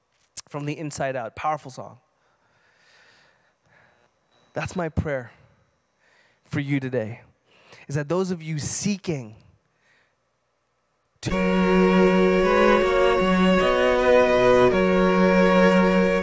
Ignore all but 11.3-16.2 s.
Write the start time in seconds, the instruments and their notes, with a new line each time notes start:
11.30 cello F#3, viola F#4, violin A#4 C#5
12.43 cello G#3, violin B4
12.81 cello A#3, violin C#5
13.20 cello F#3
13.59 cello B3, violin D#5
13.98 violin B4
14.33 cello B2
14.70 cello F#3, violin A#4 C#5